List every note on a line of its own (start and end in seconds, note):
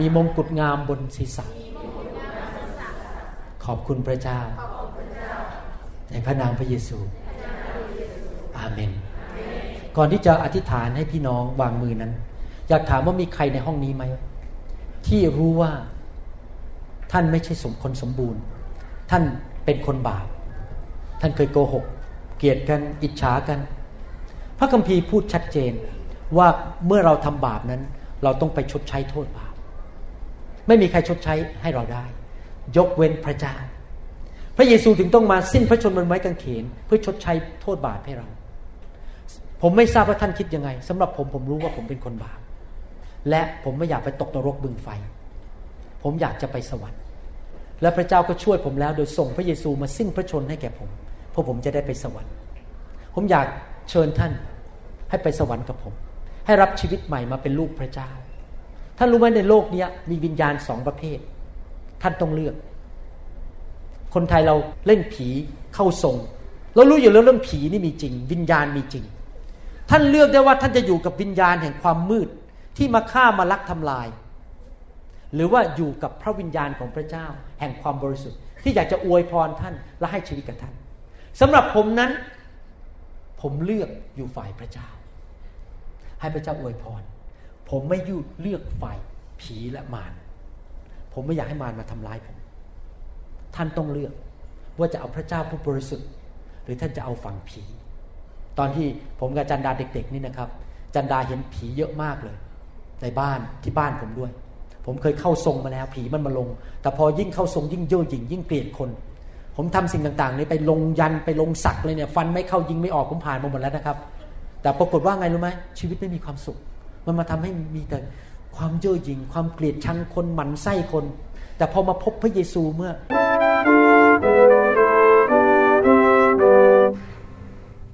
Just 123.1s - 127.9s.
123.10 123.63 C#4
123.10 123.66 E4
123.10 123.65 E5
123.10 123.37 A5
123.40 123.64 G5
123.63 124.18 D4
123.63 124.21 F4
123.63 124.20 A4
123.63 124.19 F5
124.21 124.74 G#3
124.21 124.75 B3
124.21 124.74 B4
124.21 124.48 E5
124.49 124.75 D5
124.74 125.28 A3
124.74 125.28 E4
124.74 125.28 A4
124.74 125.27 C5
125.27 125.83 B3
125.27 125.82 D4
125.27 126.94 G4
125.27 125.82 D5
125.83 126.38 C4
125.83 126.36 C4
125.83 126.37 E5
126.36 126.91 G3
126.36 126.92 B3
126.36 126.93 D5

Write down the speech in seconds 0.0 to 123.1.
มีมงกุฎงามบนศีรษะอบคุณพระเจ้าในพระนามพระเยซูอาเมนก่อนที่จะอธิษฐานให้พี่น้องวางมือนั้นอยากถามว่ามีใครในห้องนี้ไหมที่รู้ว่าท่านไม่ใช่สมคนสมบูรณ์ท่านเป็นคนบาปท่านเคยโกหกเกลียดกัน อิจฉากันพระคัมภีร์พูดชัดเจนว่าเมื่อเราทำบาปนั้นเราต้องไปชดใช้โทษบาปไม่มีใครชดใช้ให้เราได้ยกเว้นพระเจ้าพระเยซูถึงต้องมาสิ้นพระชนม์บนไม้กางเขน เพื่อชดใช้โทษบาปให้เราผมไม่ทราบว่าท่านคิดยังไงสำหรับผมผมรู้ว่าผมเป็นคนบาปและผมไม่อยากไปตกนรกบึงไฟผมอยากจะไปสวรรค์และพระเจ้าก็ช่วยผมแล้วโดยส่งพระเยซูมาสิ้นพระชนให้แก่ผมเพื่อผมจะได้ไปสวรรค์ผมอยากเชิญท่านให้ไปสวรรค์กับผมให้รับชีวิตใหม่มาเป็นลูกพระเจ้าท่านรู้ไหมในโลกนี้มีวิญญาณสองประเภทท่านต้องเลือกคนไทยเราเล่นผีเข้าทรงเรารู้อยู่แล้วเรื่องผีนี่มีจริง วิญญาณมีจริงท่านเลือกได้ว่าท่านจะอยู่กับวิญญาณแห่งความมืดที่มาฆ่ามาลักทำลายหรือว่าอยู่กับพระวิญญาณของพระเจ้าแห่งความบริสุทธิ์ ที่อยากจะอวยพรท่านและให้ชีวิตกับท่านสำหรับผมนั้นผมเลือกอยู่ฝ่ายพระเจ้าให้พระเจ้าอวยพรผมไม่ยุเลือกฝ่ายผีและมารผมไม่อยากให้มารมาทำร้ายผมท่านต้องเลือกว่าจะเอาพระเจ้าผู้บริสุทธิ์หรือท่านจะเอาฝั่งผีตอนที่ผมกับจันดาเด็ก ๆ นี่นะครับจันดาเห็นผีเยอะมากเลยในบ้านที่บ้านผมด้วยผมเคยเข้าทรงมาแล้ว ผีมันมาลงแต่พอยิ่งเข้าทรงยิ่งเย่อหยิ่งยิ่งเกลียดคนผมทำสิ่งต่างๆนี้ไปลงยันไปลงสักเลยเนี่ยฟันไม่เข้ายิงไม่ออกผมผ่านมาหมดแล้วนะครับแต่ปรากฏว่าไงรู้ไหมชีวิตไม่มีความสุขมันมาทำให้มีแต่ความเย่อหยิ่งความเกลียดชังคนหมันไส้คนแต่พอมาพบพระเยซูเมื่อ